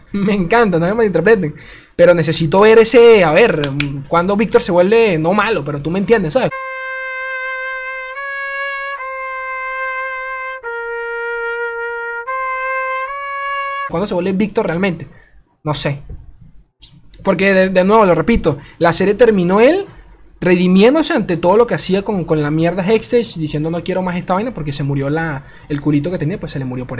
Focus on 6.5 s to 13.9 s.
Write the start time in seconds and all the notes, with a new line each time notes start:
6.50 C5
8.14 C#5
8.98 C5
10.63 A#4
12.26 C5
13.06 C#5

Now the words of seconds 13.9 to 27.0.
Cuando se vuelve Víctor realmente. No sé. Porque de, nuevo, lo repito, la serie terminó él redimiéndose ante todo lo que hacía con, con la mierda Hextech, diciendo no quiero más esta vaina porque se murió la, el culito que tenía, pues se le murió por